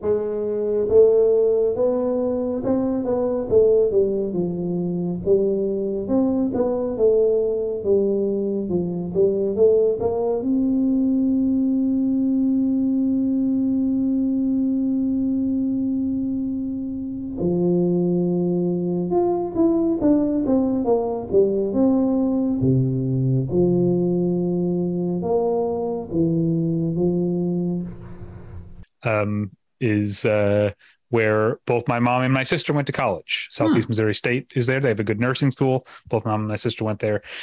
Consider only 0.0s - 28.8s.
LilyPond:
\new Staff \with { instrumentName = "tuba" } { \time 4/4 \tempo 4 = 69 gis4 a4 b4 c'8 b8 | a8 g8 f4 g4 c'8 b8 | a4 g4 f8 g8 a8 ais8 | c'1~ |
c'1 | f2 f'8 e'8 d'8 c'8 | ais8 g8 c'4 c4 f4~ | f4 ais4 e4 f4 | }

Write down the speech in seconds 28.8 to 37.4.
um, is uh, where both my mom and my sister went to college. Southeast Missouri State is there. They have a good nursing school. Both mom and my sister went there.